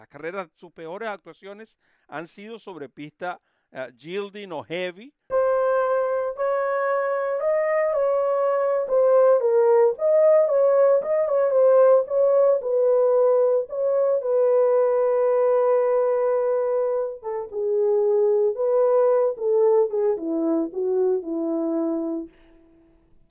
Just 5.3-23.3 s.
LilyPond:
\new Staff \with { instrumentName = "horn" } { \time 4/4 \tempo 4 = 113 c''2 cis''2 | dis''4 cis''4.~ cis''16 c''4 ais'16~ | ais'8. dis''4 cis''4 dis''8 cis''8 c''16~ | c''8. cis''4 b'2 cis''16~ |
cis''8. b'2.~ b'16~ | b'2~ b'8 a'8 gis'4~ | gis'4 b'4. a'4 gis'8 | e'4 fis'4 e'2 | }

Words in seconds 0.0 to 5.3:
Las carreras, sus peores actuaciones han sido sobre pista uh, yielding o heavy,